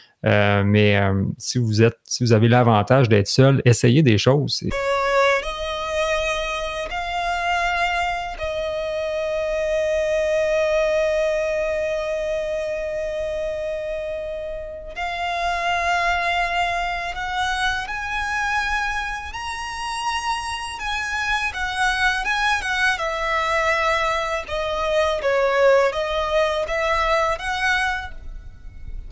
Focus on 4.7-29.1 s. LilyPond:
\new Staff \with { instrumentName = "violin" } { \time 4/4 \tempo 4 = 82 cis''4 dis''2 f''4~ | f''4 dis''2.~ | dis''1~ | dis''2 f''2~ |
f''4 fis''4 gis''2 | ais''2 gis''4 fis''4 | gis''8 fis''8 e''2 dis''4 | cis''4 dis''4 e''4 fis''4 | }